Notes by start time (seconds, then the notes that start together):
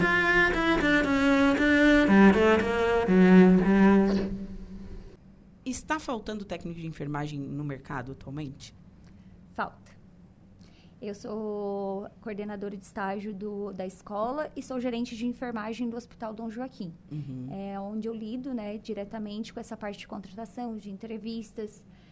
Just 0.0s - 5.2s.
0.00 F4
0.53 E4
0.81 D4
1.04 C#4
1.58 D4
2.08 G3
2.33 A3
2.60 A#3
3.07 F#3
3.64 G3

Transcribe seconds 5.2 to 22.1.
Está faltando técnico de enfermagem no mercado atualmente? Falta. Eu sou coordenadora de estágio do, da escola e sou gerente de enfermagem do Hospital Dom Joaquim. Uhum. É onde eu lido né, diretamente com essa parte de contratação, de entrevistas.